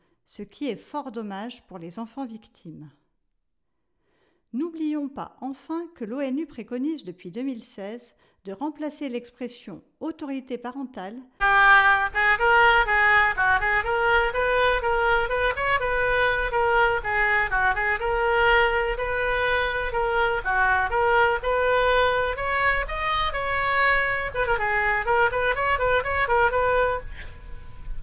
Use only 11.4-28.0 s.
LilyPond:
\new Staff \with { instrumentName = "oboe" } { \time 4/4 \tempo 4 = 123 g'4. gis'8 ais'4 gis'4 | fis'8 gis'8 ais'4 b'4 ais'4 | b'8 cis''8 b'4. ais'4 gis'8~ | gis'8 fis'8 gis'8 ais'2 b'8~ |
b'4. ais'4 fis'4 ais'8~ | ais'8 b'2 cis''4 dis''8~ | dis''8 cis''2 b'16 ais'16 gis'4 | ais'8 b'8 cis''8 b'8 cis''8 ais'8 b'4 | }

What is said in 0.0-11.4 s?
ce qui est fort dommage pour les enfants victimes. N'oublions pas enfin que l'ONU préconise depuis 2016 de remplacer l'expression autorité parentale